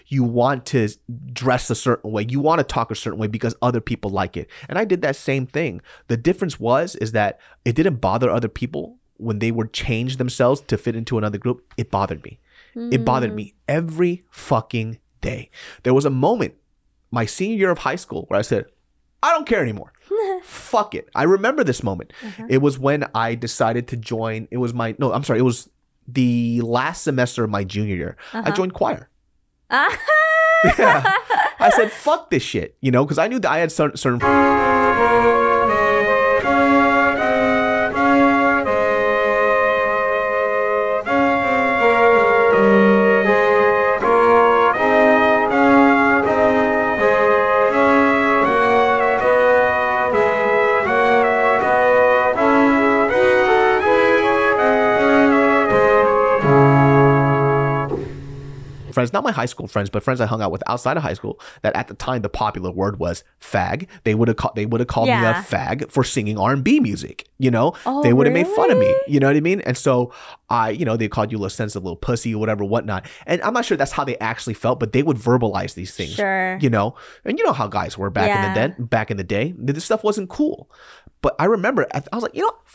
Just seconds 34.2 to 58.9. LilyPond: <<
  \new Staff \with { instrumentName = "trumpet" } { \time 4/4 \tempo 4 = 81 cis''2 dis''4 f''4 | fis''4 f''4 dis''2~ | dis''4~ dis''16 f''2 dis''8.~ | dis''4~ dis''16 cis''4 dis''4 f''8.~ |
f''16 dis''2 e''4 fis''8. | e''16 dis''4~ dis''16 e''4 fis''8 e''8 dis''8~ | dis''8 e''4 fis''4 gis''4 fis''8~ | fis''8 e''8 dis''8 cis''2~ cis''8 | }
  \new Staff \with { instrumentName = "saxophone" } { \time 4/4 gis'4 ais'8 cis''4 c''8 cis''4 | dis''4 cis''4 c''2~ | c''4~ c''16 cis''2~ cis''8.~ | cis''16 c''4 ais'4 gis'4.~ gis'16~ |
gis'4~ gis'16 c''4 cis''4.~ cis''16~ | cis''16 b'2~ b'16 cis''4 b'8~ | b'8 a'8 gis'8 fis'4 b'8 cis''8 dis''8~ | dis''8 cis''8 c''4 gis'2 | }
  \new Staff \with { instrumentName = "trombone" } { \time 4/4 f'2 gis'2~ | gis'1~ | gis'2~ gis'16 ais'4.~ ais'16~ | ais'16 gis'4 f'4 dis'4 cis'8.~ |
cis'16 dis'4 gis'2 fis'8.~ | fis'4. gis'4 fis'4.~ | fis'8 e'4 b'8 a'8 gis'4.~ | gis'2 e'2 | }
  \new Staff \with { instrumentName = "double bass" } { \time 4/4 cis'8 c'8 ais4 gis4 cis'4 | c'4 cis'4 gis2~ | gis4~ gis16 cis'8 c'8 ais8 gis8 g8.~ | g16 gis4 ais4 c'4 cis'8.~ |
cis'16 c'4 gis4 cis'4 ais8.~ | ais16 b4~ b16 gis4 ais4 b8~ | b8 cis'4 dis'4 e'4 c'8 | cis'4 gis4 cis2 | }
>>